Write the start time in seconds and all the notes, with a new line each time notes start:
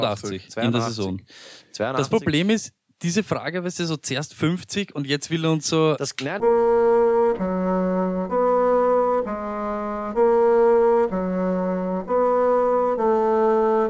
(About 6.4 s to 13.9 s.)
6.40 A#3
7.38 F#3
8.28 B3
9.25 G#3
10.14 A#3
11.10 F#3
12.06 B3
12.96 A3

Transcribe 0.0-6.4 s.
82 in der Saison. 82. Das Problem ist, diese Frage, weißt du, so zuerst 50 und jetzt will er uns so, Das, nein,